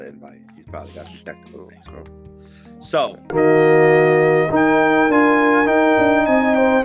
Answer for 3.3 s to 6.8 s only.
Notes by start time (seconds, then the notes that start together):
3.30 D#3 A#3 F#4
3.36 D#5
4.49 D#4 A#4
4.55 G5
5.08 D4 F4 G#5
5.65 D#4 G5
5.98 D4
6.26 C4 D#5 G#5
6.55 C5 G5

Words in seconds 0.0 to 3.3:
invite. He's probably got some technical things. cool. So